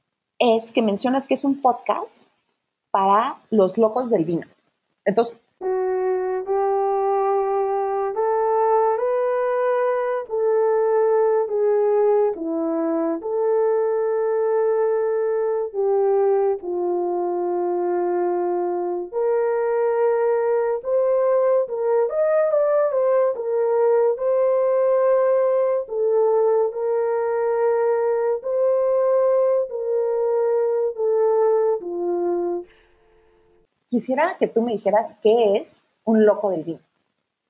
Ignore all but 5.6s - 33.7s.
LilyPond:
\new Staff \with { instrumentName = "horn" } { \time 4/4 \tempo 4 = 71 fis'4 g'2 a'4 | b'4. a'4. gis'4 | e'4 a'2. | g'4 f'2. |
ais'2 c''4 ais'8 dis''8 | d''8 c''8 ais'4 c''2 | a'4 ais'2 c''4~ | c''8 ais'4. a'4 f'4 | }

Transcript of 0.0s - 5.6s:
es que mencionas que es un podcast para los locos del vino. Entonces,